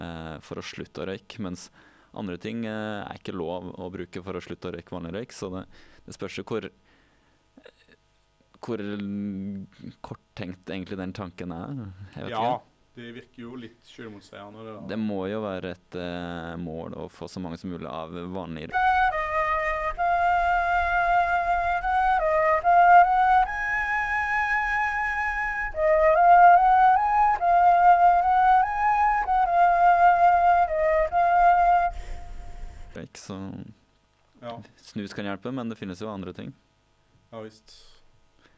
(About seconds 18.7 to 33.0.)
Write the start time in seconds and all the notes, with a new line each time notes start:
18.72 F#5
19.10 D#5
19.97 F5
21.81 F#5
22.19 D#5
22.63 F5
23.03 F#5
23.45 G#5
25.74 D#5
26.15 F5
26.55 F#5
26.96 G#5
27.39 F5
28.21 F#5
28.62 G#5
29.25 F#5
29.45 F5
30.67 D#5
31.10 F5